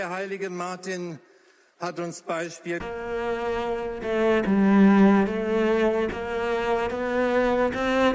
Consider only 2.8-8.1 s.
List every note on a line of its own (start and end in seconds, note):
2.80 4.02 A#3
4.02 4.43 A3
4.46 5.27 G3
5.27 6.09 A3
6.11 6.90 A#3
6.90 7.72 B3
7.74 8.14 C4